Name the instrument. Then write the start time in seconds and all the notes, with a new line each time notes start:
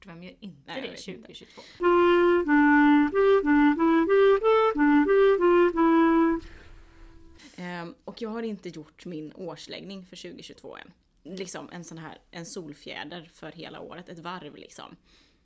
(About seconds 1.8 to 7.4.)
clarinet
1.80 F4
2.44 D4
3.11 G4
3.42 D4
3.75 E4
4.06 G4
4.40 A4
4.74 D4
5.05 G4
5.38 F4
5.73 E4